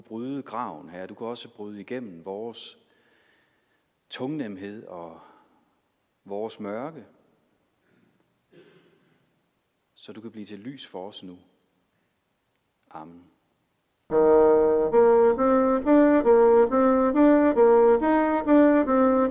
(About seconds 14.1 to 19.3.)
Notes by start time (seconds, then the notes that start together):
14.10 D#3
14.90 A#3
15.36 C4
15.84 D4
16.23 A#3
16.70 C4
17.13 D4
17.55 A#3
18.00 D#4
18.46 D4
18.85 C4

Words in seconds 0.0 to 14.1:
bryde graven, Herre, du kan også bryde igennem vores tungnemhed og vores mørke, så du kan blive til lys for os nu. Amen.